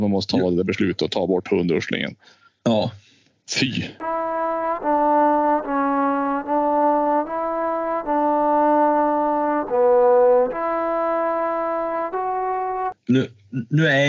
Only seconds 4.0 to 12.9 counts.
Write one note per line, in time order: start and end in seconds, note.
4.00 4.81 E4
4.82 5.63 D4
5.64 6.44 C#4
6.44 7.25 D4
7.25 8.04 E4
8.04 9.66 D4
9.69 10.50 B3
10.50 12.12 E4
12.12 12.92 F#4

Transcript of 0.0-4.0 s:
man måste ta Ja. det beslutet och ta bort hundurslingen. Ja, Fy!